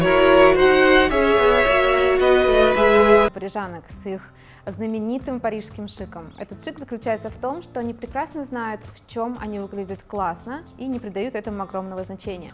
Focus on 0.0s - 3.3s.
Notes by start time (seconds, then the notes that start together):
0.00 E4 F#4 A#4 C#5
0.54 D#4 C5 F#5
1.10 C#4 G#4 C#5 E5
1.37 B3
1.67 A#3 F#4
2.19 B3 B4 D#5
2.46 A3
2.75 G#3 G#4 E5